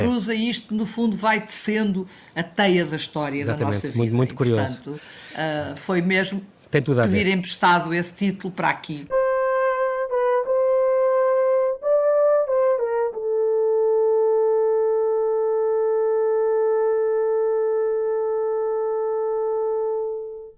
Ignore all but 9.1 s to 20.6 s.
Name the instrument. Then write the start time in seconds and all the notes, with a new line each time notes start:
horn
9.10 C5
10.10 B4
10.45 C5
11.82 D5
12.47 C5
12.78 A#4
13.13 A4